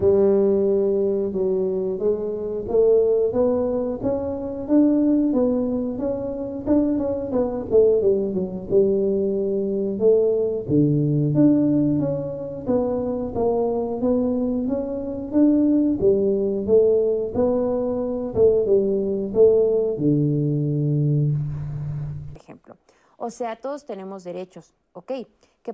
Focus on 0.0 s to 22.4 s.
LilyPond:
\new Staff \with { instrumentName = "tuba" } { \time 4/4 \tempo 4 = 90 g2 fis4 gis4 | a4 b4 cis'4 d'4 | b4 cis'4 d'8 cis'8 b8 a8 | g8 fis8 g2 a4 |
d4 d'4 cis'4 b4 | ais4 b4 cis'4 d'4 | g4 a4 b4. a8 | g4 a4 d2 | }